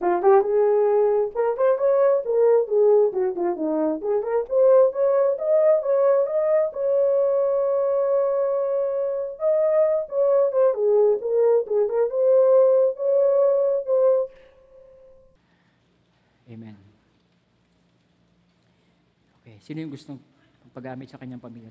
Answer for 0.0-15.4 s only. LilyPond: \new Staff \with { instrumentName = "horn" } { \time 4/4 \tempo 4 = 134 f'8 g'8 gis'2 ais'8 c''8 | cis''4 ais'4 gis'4 fis'8 f'8 | dis'4 gis'8 ais'8 c''4 cis''4 | dis''4 cis''4 dis''4 cis''4~ |
cis''1~ | cis''4 dis''4. cis''4 c''8 | gis'4 ais'4 gis'8 ais'8 c''4~ | c''4 cis''2 c''4 | }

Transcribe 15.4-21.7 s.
Amen. Okay, sino yung gustong paggamit sa kanyang pamilya?